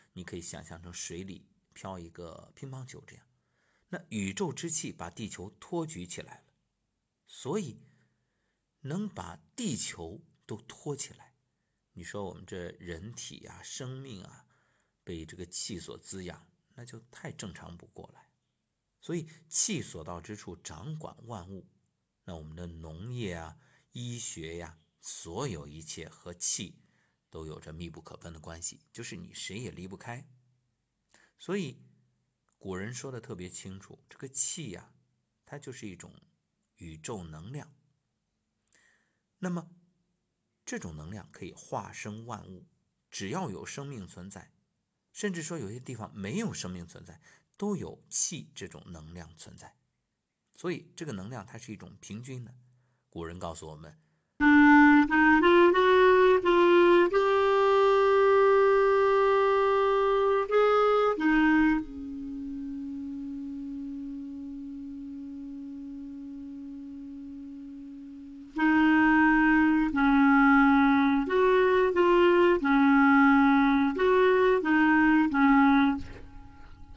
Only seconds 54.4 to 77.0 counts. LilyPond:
\new Staff \with { instrumentName = "clarinet" } { \time 4/4 \tempo 4 = 89 d'4 dis'8 f'8 fis'4 f'4 | g'1~ | g'4 gis'4 dis'4 cis'4~ | cis'1~ |
cis'1~ | cis'4 dis'2 cis'4~ | cis'4 fis'4 f'4 cis'4~ | cis'4 fis'4 dis'4 cis'4 | }